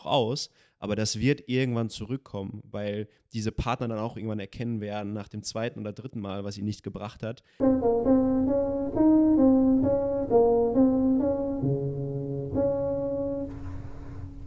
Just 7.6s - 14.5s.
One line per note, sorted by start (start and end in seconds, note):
7.60 7.82 C4
7.82 8.04 A#3
8.04 8.47 C4
8.47 8.92 C#4
8.95 9.37 D#4
9.37 9.82 C4
9.82 10.28 C#4
10.30 10.74 A#3
10.74 11.19 C4
11.19 11.62 C#4
11.62 12.52 C#3
12.54 13.45 C#4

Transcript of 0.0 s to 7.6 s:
aus, aber das wird irgendwann zurückkommen, weil diese Partner dann auch irgendwann erkennen werden, nach dem zweiten oder dritten Mal, was ihnen nicht gebracht hat,